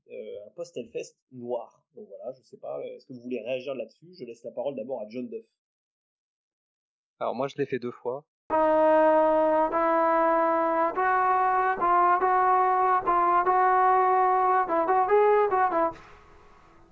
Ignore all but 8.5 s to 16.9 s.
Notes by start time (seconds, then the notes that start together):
8.50 D#4
9.71 E4
10.95 F#4
11.80 F4
12.20 F#4
13.06 F4
13.45 F#4
14.68 E4
14.87 F#4
15.08 G#4
15.50 F#4
15.71 E4